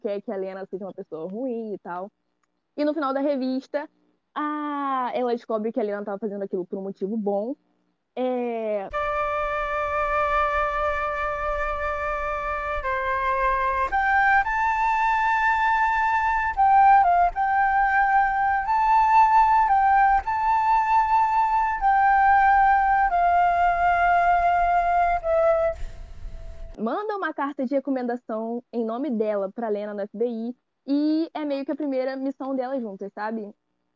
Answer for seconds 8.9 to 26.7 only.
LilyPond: \new Staff \with { instrumentName = "flute" } { \time 4/4 \tempo 4 = 114 d''1~ | d''2.~ d''8 c''8~ | c''4. g''4 a''4.~ | a''2~ a''8 g''4 f''8 |
g''2~ g''8 a''4.~ | a''8 g''4 a''2~ a''8~ | a''8 g''2~ g''8 f''4~ | f''2. e''4 | }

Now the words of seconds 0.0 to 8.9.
quer que a Lena seja uma pessoa ruim e tal. E no final da revista, a... ela descobre que a Lena tava fazendo aquilo por um motivo bom. É...